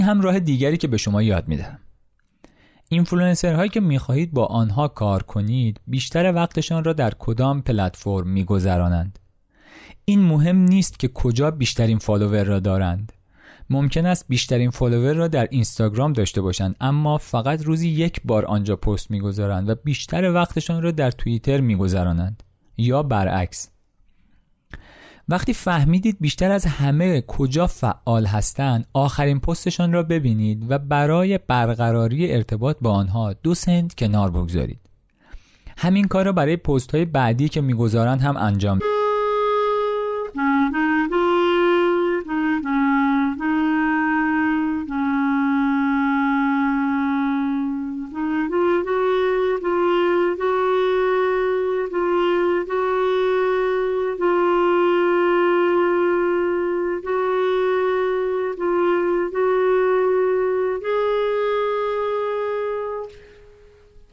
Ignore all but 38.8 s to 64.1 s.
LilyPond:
\new Staff \with { instrumentName = "clarinet" } { \time 4/4 \tempo 4 = 79 gis'2 cis'8 dis'8 f'4~ | f'8 dis'8 cis'4 dis'2 | cis'1~ | cis'16 dis'8 f'8 fis'4 f'4 fis'8.~ |
fis'4~ fis'16 f'4 fis'4.~ fis'16~ | fis'16 f'2.~ f'8. | fis'2 f'4 fis'4~ | fis'4 gis'2. | }